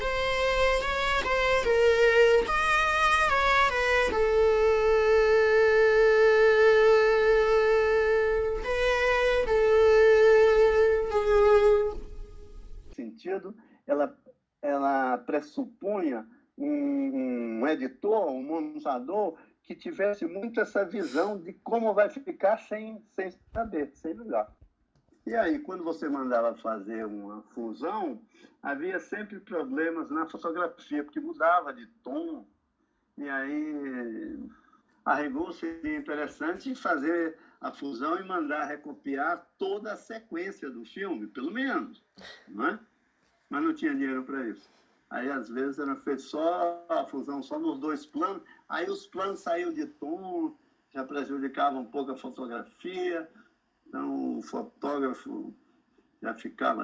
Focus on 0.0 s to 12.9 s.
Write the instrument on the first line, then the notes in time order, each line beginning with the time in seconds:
viola
0.00 C5
0.81 C#5
1.24 C5
1.64 A#4
2.47 D#5
3.30 C#5
3.69 B4
4.11 A4
8.64 B4
9.46 A4
11.10 G#4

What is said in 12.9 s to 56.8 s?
sentido, ela, ela pressupunha um, um editor, um montador que tivesse muito essa visão de como vai ficar sem, sem saber, sem ligar. E aí, quando você mandava fazer uma fusão, havia sempre problemas na fotografia, porque mudava de tom. E aí, a rigor seria interessante fazer a fusão e mandar recopiar toda a sequência do filme, pelo menos, não é? Mas não tinha dinheiro para isso. Aí, às vezes, era feito só a fusão, só nos dois planos. Aí os planos saíam de tom, já prejudicavam um pouco a fotografia. Então, o fotógrafo já ficava